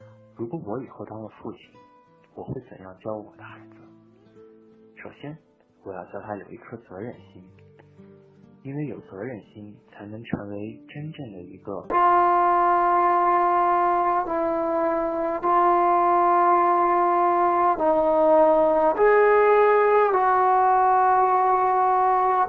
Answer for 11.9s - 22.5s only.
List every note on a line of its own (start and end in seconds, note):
11.90 14.25 F4
14.25 15.42 E4
15.42 17.78 F4
17.78 18.95 D#4
18.96 20.12 G#4
20.12 22.48 F#4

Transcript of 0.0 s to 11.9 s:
如果我以后当了父亲，我会怎样教我的孩子？首先，我要教他有一颗责任心。因为有责任心，才能成为真正的一个